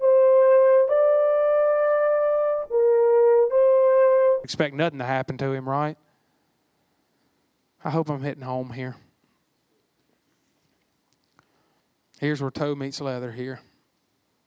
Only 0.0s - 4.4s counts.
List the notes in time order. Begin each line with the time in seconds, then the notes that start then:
0.00 C5
0.88 D5
2.70 A#4
3.50 C5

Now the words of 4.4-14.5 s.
expect nothing to happen to him, right? I hope I'm hitting home here. Here's where toe meets leather here.